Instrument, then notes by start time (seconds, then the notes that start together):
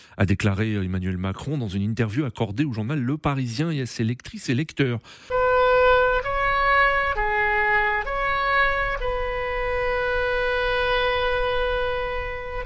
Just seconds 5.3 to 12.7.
oboe
5.30 B4
6.24 C#5
7.15 G#4
8.05 C#5
9.00 B4